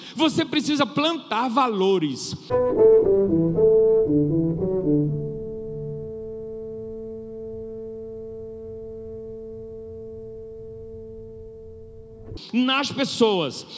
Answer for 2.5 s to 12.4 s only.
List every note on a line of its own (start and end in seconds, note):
2.50 2.73 B3
2.77 3.02 A3
3.03 3.28 G3
3.28 3.54 E3
3.55 4.05 A3
4.05 4.29 D3
4.29 4.55 E3
4.59 4.83 F#3
4.83 5.06 D3
5.06 12.30 A3